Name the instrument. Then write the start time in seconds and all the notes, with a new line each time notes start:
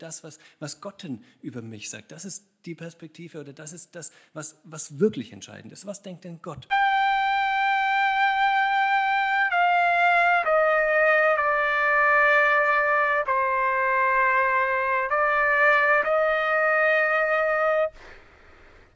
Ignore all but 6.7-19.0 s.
trumpet
6.70 G5
9.50 F5
10.45 D#5
11.37 D5
13.26 C5
15.10 D5
16.04 D#5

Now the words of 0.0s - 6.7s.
das, was, was Gott denn über mich sagt. Das ist die Perspektive oder das ist das, was, was wirklich entscheidend ist. Was denkt denn Gott